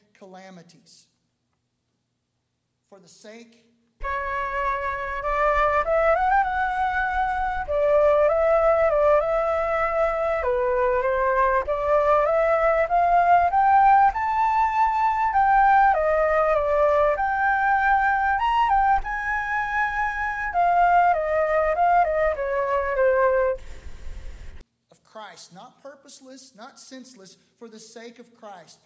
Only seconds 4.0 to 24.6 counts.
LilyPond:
\new Staff \with { instrumentName = "flute" } { \time 4/4 \tempo 4 = 98 cis''2 d''4 e''8 fis''16 g''16 | fis''2 d''4 e''4 | d''8 e''2 b'4 c''8~ | c''8 d''4 e''4 f''4 g''8~ |
g''8 a''2 g''4 dis''8~ | dis''8 d''4 g''2 ais''8 | g''8 gis''2~ gis''8 f''4 | dis''4 f''8 dis''8 cis''4 c''4 | }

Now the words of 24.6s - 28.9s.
of Christ, not purposeless, not senseless, for the sake of Christ.